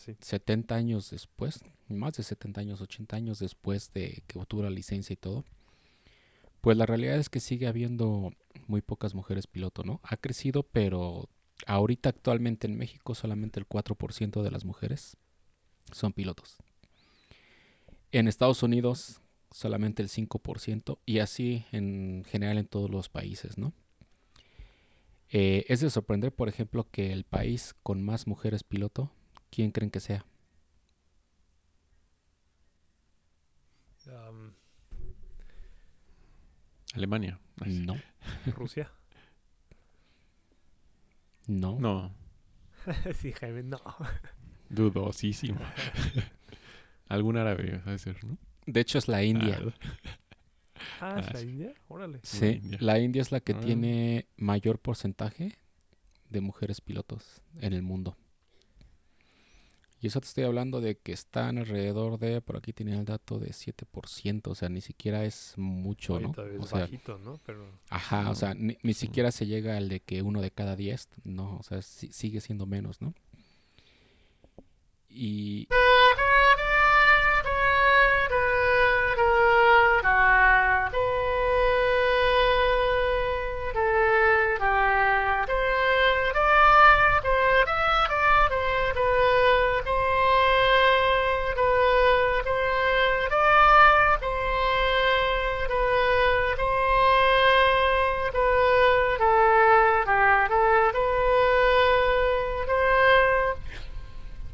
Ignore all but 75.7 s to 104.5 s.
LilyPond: \new Staff \with { instrumentName = "oboe" } { \time 4/4 \tempo 4 = 69 b'8 cis''8 d''4 cis''4 b'4 | ais'4 fis'4 b'2~ | b'4~ b'16 a'4 g'4 c''8.~ | c''16 d''4 c''8 e''8 d''8 c''8 b'8.~ |
b'16 c''2 b'4 c''8.~ | c''16 d''4 c''4.~ c''16 b'4 | c''2 b'4 a'4 | g'8 a'8 b'2 c''4 | }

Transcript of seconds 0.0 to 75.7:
sí. 70 años después, más de 70 años, 80 años después de que obtuvo la licencia y todo, pues la realidad es que sigue habiendo muy pocas mujeres piloto, ¿no? Ha crecido, pero ahorita actualmente en México solamente el 4% de las mujeres son pilotos. En Estados Unidos solamente el 5% y así en general en todos los países, ¿no? Eh, es de sorprender, por ejemplo, que el país con más mujeres piloto, ¿quién creen que sea? Am, Alemania. No, Rusia. no, No, sí, Jaime, no. dudosísimo. Algún árabe, debe ser, ¿no? De hecho es la India. Ah, ¿es Ah, la sí. India? Órale. sí, India. la India es la que Ah. tiene mayor porcentaje de mujeres pilotos en el mundo. Y eso te estoy hablando de que están alrededor de, por aquí tiene el dato de 7%, o sea, ni siquiera es mucho, Oye, ¿no? es O sea, bajito, ¿no? Pero Ajá, No. o sea, ni, ni siquiera se llega al de que uno de cada diez, no, o sea, si- sigue siendo menos, ¿no? y,